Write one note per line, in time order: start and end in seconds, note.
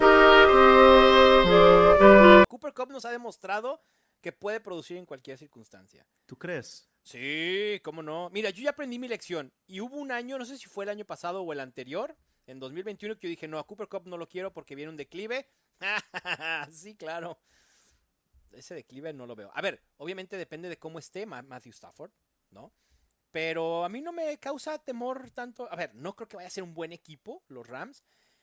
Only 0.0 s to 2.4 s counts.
0.00 0.48 D#4
0.00 1.47 G4
0.00 0.47 A#4
0.00 1.45 D#5
0.47 1.43 C4
0.47 1.95 C5
1.43 1.93 F3
1.43 1.96 G#4
1.51 2.44 D5
1.97 2.44 G3
1.97 2.19 G4
1.97 2.44 B4
2.19 2.44 F4